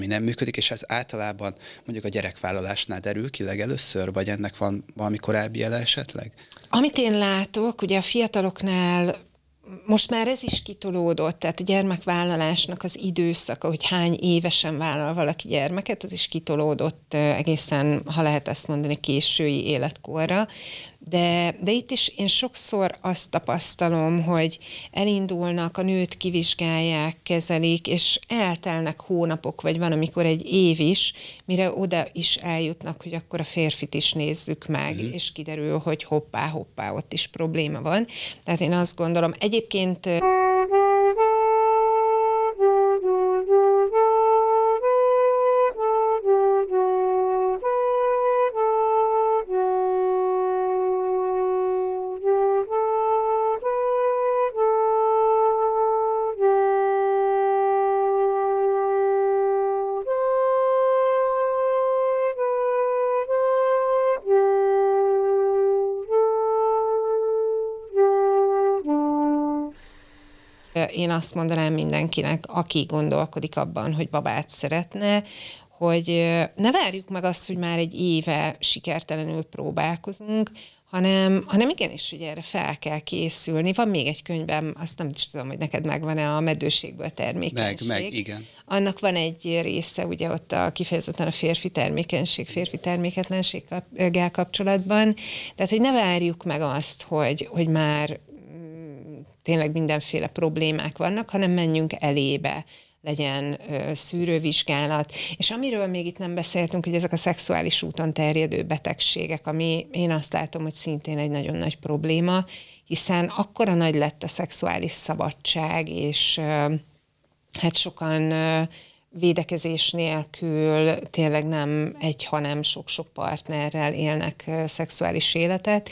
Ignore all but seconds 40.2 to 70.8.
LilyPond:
\new Staff \with { instrumentName = "saxophone" } { \time 4/4 \tempo 4 = 65 fis'8 g'8 a'4. g'8 fis'8 g'8 | a'4 b'4 a'8 g'8 fis'4 | b'4 a'4 fis'2~ | fis'4 g'8 a'4 b'4 a'8~ |
a'4. g'2~ g'8~ | g'4. c''2~ c''8 | b'4 c''4 g'2 | a'2 g'4 d'4 | }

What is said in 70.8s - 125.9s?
én azt mondanám mindenkinek, aki gondolkodik abban, hogy babát szeretne, hogy ne várjuk meg azt, hogy már egy éve sikertelenül próbálkozunk, hanem, hanem igenis, hogy erre fel kell készülni. Van még egy könyvem, azt nem is tudom, hogy neked megvan-e a medőségből termékenység. Meg, meg, igen. Annak van egy része, ugye ott a kifejezetten a férfi termékenység, férfi terméketlenséggel kapcsolatban. Tehát, hogy ne várjuk meg azt, hogy, hogy már mm, tényleg mindenféle problémák vannak, hanem menjünk elébe legyen ö, szűrővizsgálat. És amiről még itt nem beszéltünk, hogy ezek a szexuális úton terjedő betegségek, ami én azt látom, hogy szintén egy nagyon nagy probléma, hiszen akkora nagy lett a szexuális szabadság, és ö, hát sokan ö, védekezés nélkül tényleg nem egy, hanem sok-sok partnerrel élnek szexuális életet,